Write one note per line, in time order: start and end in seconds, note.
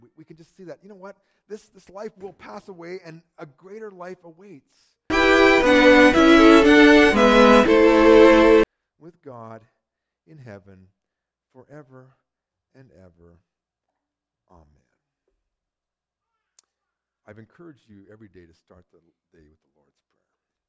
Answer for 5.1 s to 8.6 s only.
5.10 5.61 E4
5.10 5.61 G4
5.10 6.37 B4
5.10 5.63 G5
5.61 6.12 B3
5.61 6.14 D4
5.61 6.13 F#5
6.13 6.65 C#4
6.13 6.62 E4
6.13 6.64 E5
6.37 7.13 A4
6.62 7.13 D4
6.62 7.12 D4
6.62 7.16 F#5
7.12 7.63 G#3
7.12 7.65 B3
7.12 7.65 B4
7.12 7.66 E5
7.65 8.63 A3
7.65 8.63 E4
7.65 8.63 A4
7.65 8.63 C5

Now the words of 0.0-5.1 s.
We, we can just see that. You know what? This, this life will pass away and a greater life awaits